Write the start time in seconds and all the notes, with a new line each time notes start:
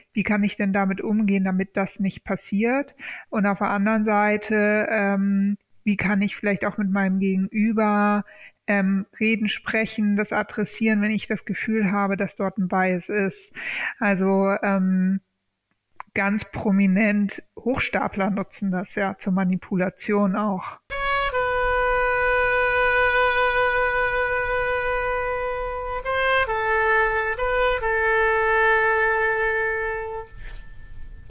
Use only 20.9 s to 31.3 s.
20.90 C#5
21.32 B4
26.04 C5
26.47 A4
27.37 B4
27.81 A4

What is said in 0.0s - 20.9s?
Wie kann ich denn damit umgehen, damit das nicht passiert? Und auf der anderen Seite, ähm, wie kann ich vielleicht auch mit meinem Gegenüber ähm, reden, sprechen, das adressieren, wenn ich das Gefühl habe, dass dort ein Bias ist. Also ähm, ganz prominent Hochstapler nutzen das ja zur Manipulation auch.